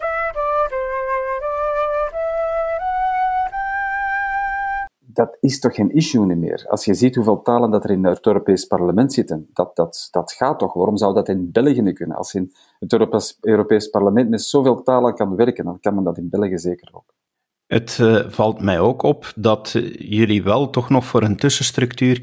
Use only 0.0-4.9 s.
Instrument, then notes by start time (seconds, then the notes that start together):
flute
0.00 E5
0.34 D5
0.70 C5
1.40 D5
2.12 E5
2.78 F#5
3.51 G5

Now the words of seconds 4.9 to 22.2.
dat is toch geen issue meer. Als je ziet hoeveel talen dat er in het Europees parlement zitten, dat, dat, dat gaat toch. Waarom zou dat in België niet kunnen? Als in het Europees, parlement met zoveel talen kan werken, dan kan men dat in België zeker ook. Het uh, valt mij ook op dat uh, jullie wel toch nog voor een tussenstructuur